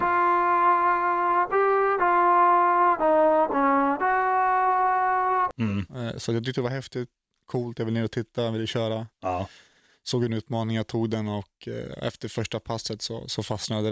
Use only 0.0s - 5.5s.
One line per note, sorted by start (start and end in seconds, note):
0.00 1.48 F4
1.51 1.99 G4
1.99 2.99 F4
2.99 3.49 D#4
3.52 4.00 C#4
4.00 5.50 F#4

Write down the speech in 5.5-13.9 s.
Mm. Eh, så jag tyckte det var häftigt, coolt, jag ville ner och titta, jag ville köra. Ja, Såg en utmaning, jag tog den och eh, efter första passet så, så fastnade jag